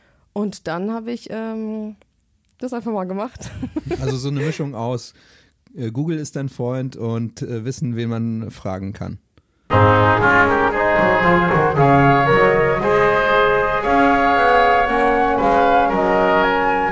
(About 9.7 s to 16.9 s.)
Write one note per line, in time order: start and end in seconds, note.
9.70 10.20 G#2
9.70 10.18 C4
9.70 10.20 D#4
9.70 10.46 G#4
10.20 10.97 G#3
10.20 10.74 C#4
10.20 10.46 F4
10.46 10.71 G4
10.46 10.72 A#4
10.71 11.24 D#4
10.71 11.74 G#4
10.71 11.76 C5
10.99 11.23 F#3
11.23 11.49 F3
11.23 11.50 F4
11.50 11.77 D#3
11.50 11.74 F#4
11.74 12.29 C#3
11.74 12.25 G#4
11.74 12.82 C#5
11.74 12.28 F5
12.25 12.80 F#3
12.25 12.77 A#4
12.32 13.83 D#5
12.80 13.83 G#3
12.80 14.87 G#4
12.80 13.82 C5
13.82 14.36 C#4
13.82 15.36 C#5
13.82 14.86 F5
14.36 14.87 B3
14.86 15.39 A#3
14.86 16.91 C#4
14.86 15.38 F#5
15.36 15.90 G#3
15.36 15.88 B4
15.36 15.92 F5
15.88 16.91 F#3
15.88 16.91 A#4
15.88 16.42 D#5
16.42 16.91 G#5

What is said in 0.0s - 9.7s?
Und dann habe ich ähm, das einfach mal gemacht. Also so eine Mischung aus äh, Google ist dein Freund und äh, wissen, wen man fragen kann.